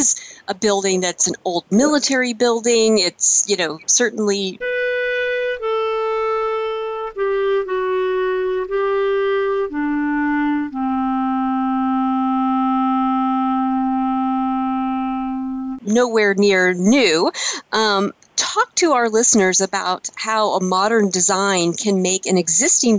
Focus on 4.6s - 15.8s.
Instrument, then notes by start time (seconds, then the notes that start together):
clarinet
4.60 B4
5.59 A4
7.15 G4
7.65 F#4
8.67 G4
9.69 D4
10.70 C4